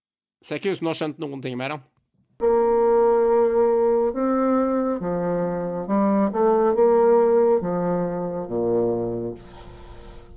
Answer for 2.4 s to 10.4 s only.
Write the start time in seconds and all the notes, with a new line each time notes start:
2.40 A#3
4.13 C4
5.00 F3
5.87 G3
6.32 A3
6.74 A#3
7.60 F3
8.47 A#2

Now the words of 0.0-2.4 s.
Ser ikke ut som du har skjønt noen ting mer, han.